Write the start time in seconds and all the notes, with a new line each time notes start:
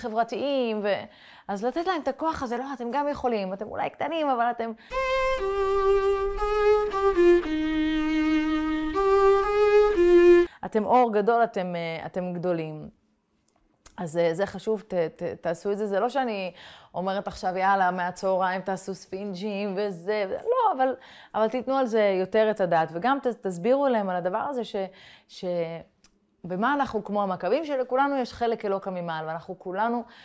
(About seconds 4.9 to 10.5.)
4.91 C5
5.39 G4
6.37 G#4
6.91 G4
7.15 F4
7.44 D#4
8.94 G4
9.43 G#4
9.95 F4